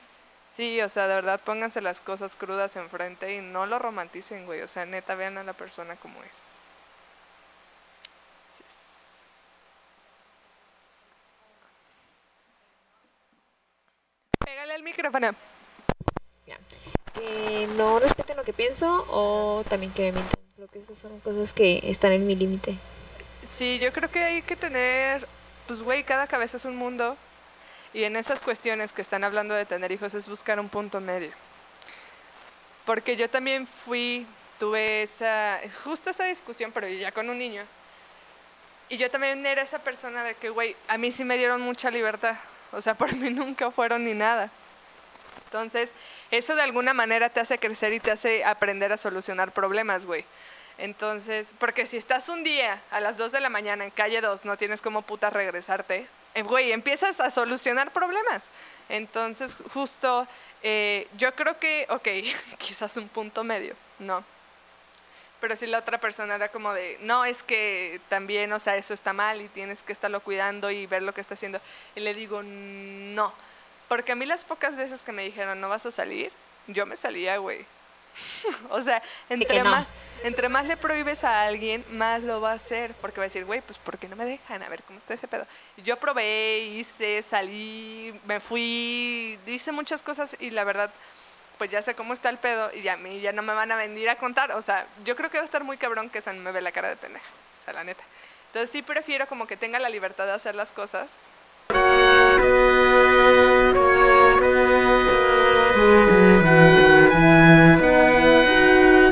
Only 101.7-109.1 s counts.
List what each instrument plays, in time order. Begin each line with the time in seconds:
101.70 cello A#3, horn F#4, trumpet C#5, oboe F#5
102.38 cello B3, trumpet B4, oboe D#5
103.73 cello A#3, trumpet C#5, oboe C#5
104.38 cello B3, trumpet B4, oboe D#5
105.10 cello A#3
105.74 cello G#3, horn G#4
106.10 cello F#3
106.41 cello E3, oboe F#5
106.47 horn F#4
106.80 cello D#3
107.09 cello E3, horn E4, oboe G#5
107.78 cello B3, horn D#4, oboe F#5
108.12 horn E4
108.44 cello D#4, horn F#4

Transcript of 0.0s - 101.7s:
Sí, o sea, de verdad pónganse las cosas crudas enfrente y no lo romanticen, güey. O sea, neta, vean a la persona como es. Así es. Al micrófono. Que no respeten lo que pienso o también que me mientan. Creo que esas son cosas que están en mi límite. Sí, yo creo que hay que tener, pues güey, cada cabeza es un mundo. Y en esas cuestiones que están hablando de tener hijos es buscar un punto medio. Porque yo también fui, tuve esa, justo esa discusión, pero ya con un niño. Y yo también era esa persona de que, güey, a mí sí me dieron mucha libertad. O sea, por mí nunca fueron ni nada. Entonces, eso de alguna manera te hace crecer y te hace aprender a solucionar problemas, güey. Entonces, porque si estás un día a las 2 de la mañana en calle 2, no tienes como puta regresarte, eh, güey, empiezas a solucionar problemas. Entonces, justo, eh, yo creo que, ok, quizás un punto medio, no. Pero si la otra persona era como de, no, es que también, o sea, eso está mal y tienes que estarlo cuidando y ver lo que está haciendo. Y le digo, no. Porque a mí las pocas veces que me dijeron, no vas a salir, yo me salía, güey. o sea, entre no. más, entre más le prohíbes a alguien, más lo va a hacer. Porque va a decir, güey, pues ¿por qué no me dejan? A ver cómo está ese pedo. Yo probé, hice, salí, me fui, hice muchas cosas y la verdad, pues ya sé cómo está el pedo y ya a mí ya no me van a venir a contar. O sea, yo creo que va a estar muy cabrón que San me ve la cara de pendeja. O sea, la neta. Entonces sí prefiero como que tenga la libertad de hacer las cosas,